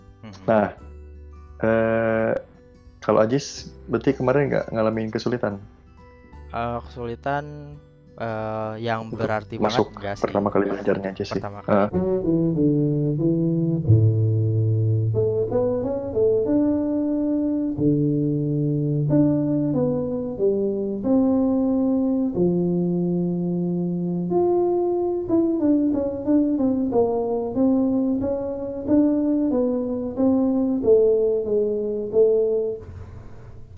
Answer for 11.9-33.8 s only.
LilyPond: \new Staff \with { instrumentName = "tuba" } { \time 4/4 \tempo 4 = 92 fis8 e8 d4 e4 a,4~ | a,4 a8 b8 cis'8 a8 d'4~ | d'4 d2 d'4 | b4 g4 c'2 |
f2. f'4~ | f'8 e'8 d'8 cis'8 d'8 c'8 ais4 | c'4 cis'4 d'4 b4 | c'4 a4 gis4 a4 | }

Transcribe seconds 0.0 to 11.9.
Mhm. Nah eh, kalau Ajis berarti kemarin nggak ngalamin kesulitan Eh, kesulitan eh, yang berarti masuk banget enggak sih. pertama kali belajarnya aja sih. Pertama kali Ah.